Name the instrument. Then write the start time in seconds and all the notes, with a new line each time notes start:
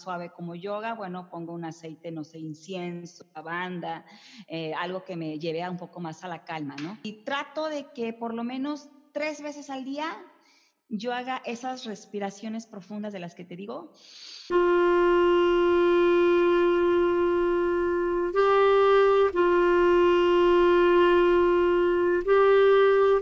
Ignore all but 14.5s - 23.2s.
clarinet
14.50 F4
18.33 G4
19.33 F4
22.25 G4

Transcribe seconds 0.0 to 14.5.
suave como yoga, bueno, pongo un aceite, no sé, incienso, lavanda, eh, algo que me lleve a un poco más a la calma, ¿no? Y trato de que por lo menos tres veces al día yo haga esas respiraciones profundas de las que te digo,